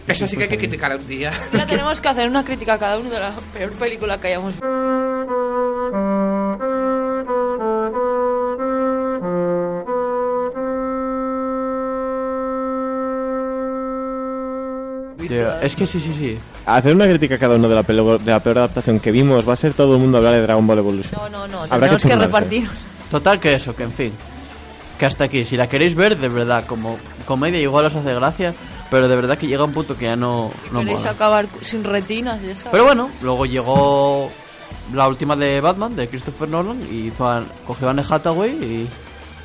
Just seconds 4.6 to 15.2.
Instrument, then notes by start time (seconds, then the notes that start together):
bassoon
4.60 C4
5.26 B3
5.91 G3
6.58 C4
7.26 B3
7.58 A3
7.91 B3
8.57 C4
9.20 F3
9.84 B3
10.53 C4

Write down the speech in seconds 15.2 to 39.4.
visto. Tío, es que sí, sí, sí. Hacer una crítica a cada uno de la, de la peor adaptación que vimos va a ser todo el mundo hablar de Dragon Ball Evolution. No, no, no, Habrá tenemos que, turnarse. repartir. Total que eso, que en fin. Que hasta aquí. Si la queréis ver, de verdad, como comedia igual os hace gracia, pero de verdad que llega un punto que ya no, no Queréis mola. acabar sin retinas y eso. Pero bueno, luego llegó la última de Batman, de Christopher Nolan, y hizo a- cogió a Anne Hathaway y